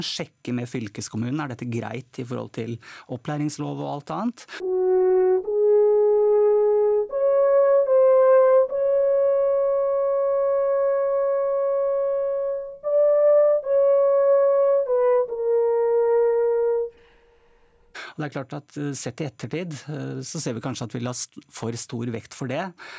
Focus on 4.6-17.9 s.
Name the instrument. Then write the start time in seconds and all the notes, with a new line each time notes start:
horn
4.60 F#4
5.44 G#4
7.09 C#5
7.86 C5
8.69 C#5
12.83 D5
13.63 C#5
14.86 B4
15.28 A#4